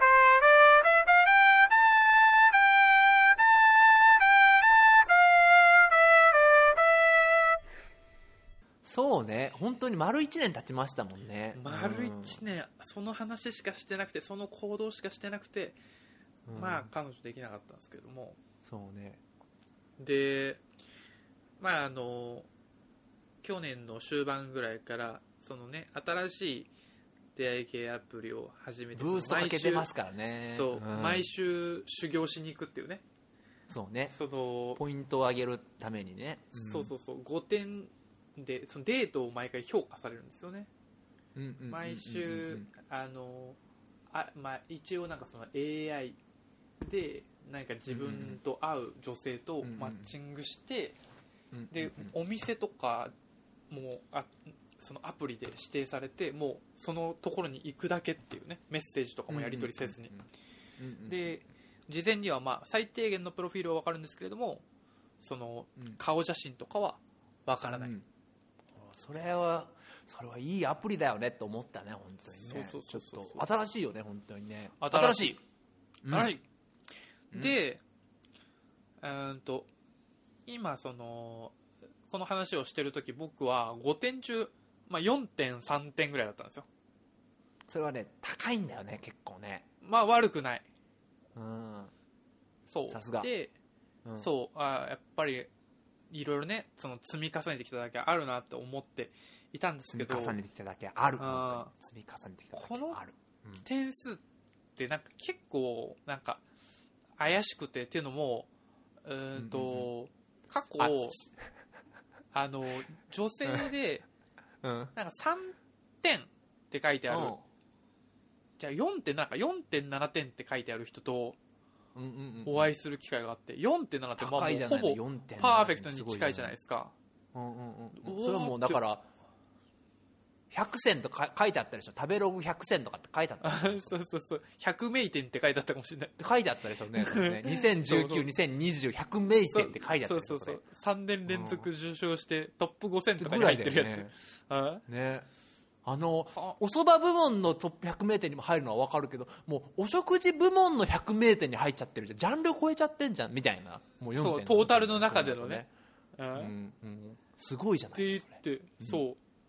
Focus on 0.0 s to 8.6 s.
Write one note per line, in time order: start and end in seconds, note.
0.00 0.40 C5
0.40 0.83 D5
0.83 1.04 E5
1.07 1.26 F5
1.26 1.68 G5
1.70 2.52 A5
2.52 3.36 G5
3.37 4.20 A5
4.20 4.62 G5
4.62 5.04 A5
5.08 5.90 F5
5.90 6.32 E5
6.32 6.74 D5
6.76 7.61 E5